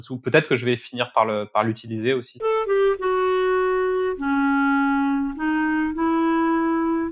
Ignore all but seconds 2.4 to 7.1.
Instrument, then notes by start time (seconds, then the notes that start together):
clarinet
2.40 A4
2.66 G4
2.98 F#4
4.16 C#4
5.35 D#4
5.94 E4